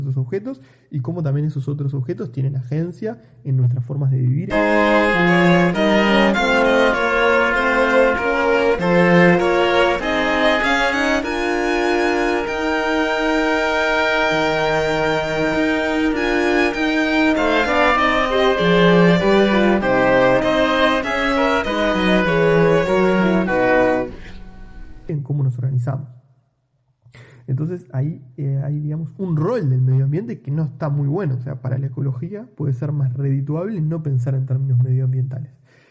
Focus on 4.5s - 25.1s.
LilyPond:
<<
  \new Staff \with { instrumentName = "violin" } { \time 4/4 \tempo 4 = 98 c''4~ c''16 cis''8. dis''4 f''8 dis''8 | cis''4 c''4 ais'4 c''4 | cis''4 dis''4 f''8 fis''8 gis''4~ | gis''4 g''2.~ |
g''2. gis''4 | g''4 f''4 dis''4 d''4~ | d''4 c''4 dis''4 e''4 | dis''4 cis''2 b'4 | }
  \new Staff \with { instrumentName = "oboe" } { \time 4/4 gis'2 ais'4 f'4~ | f'2. a'4 | ais'4 gis'2 ais'4~ | ais'1~ |
ais'1~ | ais'4 c''8 d''4 c''4. | b'4 g'4 c''4 gis'8 ais'8 | b'2 ais'4 fis'4 | }
  \new Staff \with { instrumentName = "horn" } { \time 4/4 dis'4 f'4 dis'8 cis'8 c'4 | ais4 c'4 cis'4 f'4~ | f'4 dis'4 cis'8 dis'8 f'4~ | f'4 dis'2.~ |
dis'2. f'4 | dis'4. d'8 dis'8 g'8 gis'4 | g'8 f'8 dis'2 cis'4 | dis'4 gis'4 fis'8 e'8 dis'4 | }
  \new Staff \with { instrumentName = "cello" } { \time 4/4 gis4 f4 g4 a4 | ais4 a4 ais4 f4 | ais4 c'4 cis'4 d'4~ | d'4 dis'2. |
dis2 dis'4 d'4 | dis'4 a8 b8 c'4 f4 | g4 c4 c'4 cis'4 | gis8 fis8 e4 fis4 b,4 | }
>>